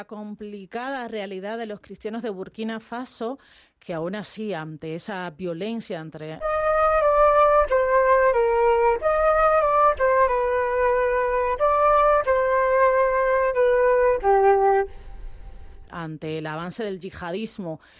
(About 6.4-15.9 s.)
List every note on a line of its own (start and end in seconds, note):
6.40 7.01 D#5
7.01 7.66 D5
7.69 8.33 C5
8.33 8.98 A#4
9.01 9.61 D#5
9.61 9.94 D5
9.98 10.27 C5
10.27 11.58 B4
11.58 12.24 D5
12.25 13.54 C5
13.54 14.19 B4
14.22 14.87 G4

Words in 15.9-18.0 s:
ante, el avance del yihadismo,